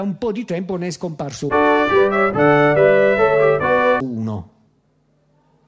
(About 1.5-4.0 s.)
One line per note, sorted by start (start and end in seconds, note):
1.50 1.90 D4
1.50 1.88 F#4
1.50 1.91 A4
1.50 2.11 D5
1.88 2.33 G3
1.88 2.30 G4
1.88 2.12 B4
2.11 2.33 C#5
2.11 2.32 E5
2.34 2.75 D3
2.34 2.75 A4
2.34 3.17 D5
2.34 2.75 F#5
2.75 3.17 G3
2.75 3.17 B4
2.75 3.59 E5
3.17 3.59 A3
3.17 3.38 A4
3.17 3.59 C#5
3.39 3.60 G4
3.59 4.00 B3
3.59 4.00 F#4
3.59 4.00 B4
3.59 4.00 D5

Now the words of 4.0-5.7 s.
uno,